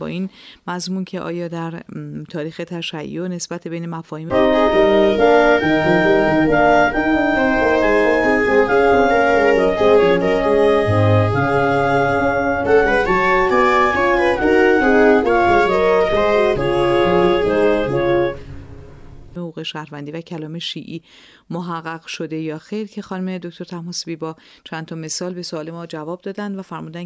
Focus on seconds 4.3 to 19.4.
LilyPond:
<<
  \new Staff \with { instrumentName = "clarinet" } { \time 4/4 \tempo 4 = 137 dis''2 f''4 g''4~ | g''4 f''4 g''2 | gis''2 f''2 | dis''4 cis''8 dis''2~ dis''8 |
f''2. fis''4 | a''4 gis''2 fis''4~ | fis''4 f''4 dis''2 | cis''2 c''4 cis''4 | }
  \new Staff \with { instrumentName = "viola" } { \time 4/4 g'8 gis'8 ais'2.~ | ais'2. c''4~ | c''4 gis'2 ais'4~ | ais'8 gis'4 ais'8 gis'2~ |
gis'2. a'8 b'8 | cis''4 d''4 cis''8 b'8 ais'4 | gis'4 cis''4.~ cis''16 ais'16 c''4 | gis'1 | }
  \new Staff \with { instrumentName = "horn" } { \time 4/4 dis'2 d'4 dis'4~ | dis'4 d'4 dis'2~ | dis'4. c'8 cis'2~ | cis'8 c'8 cis'2 c'4 |
cis'1 | fis'2 f'4 fis'4 | dis'4 f'4 ais'4 gis'8 fis'8 | f'2 dis'4 f'4 | }
  \new Staff \with { instrumentName = "tuba" } { \time 4/4 c'4 g4 ais4 dis8 f8 | g8 dis8 ais4 dis'8 d'8 c'8 ais8 | gis8 ais8 c'8 gis8 cis'8 c'8 ais8 gis8 | fis8 gis8 f8 fis8 gis4 gis,4 |
cis2 cis'4 a8 gis8 | fis4 b4 cis'4 dis'4 | c'4 ais8 gis8 fis4 gis4 | cis4 f8 fis8 gis4 cis4 | }
>>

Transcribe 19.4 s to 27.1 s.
حقوق شهروندی و کلام شیعی محقق شده یا خیر که خانم دکتر تماسبی با چند تا مثال به سوال ما جواب دادن و فرمودن